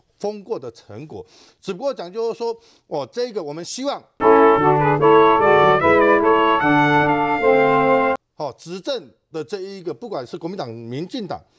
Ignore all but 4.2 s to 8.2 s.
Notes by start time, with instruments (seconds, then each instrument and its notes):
4.20 tuba A3, saxophone C#4 E4, trumpet A4
4.56 tuba D3, saxophone D4 F#4
4.79 saxophone G#4, trumpet B4
4.98 tuba A3, saxophone E4 A4, trumpet C#5
5.39 tuba G#3, saxophone F#4, trumpet D5
5.62 tuba F#3
5.78 tuba G#3, saxophone E4 B4, trumpet E5
6.00 trumpet D5
6.19 tuba A3, saxophone A4, trumpet C#5
6.60 tuba D3, saxophone D4, trumpet F#5
6.99 tuba D4
7.07 trumpet F5
7.39 tuba A3, saxophone C4 C5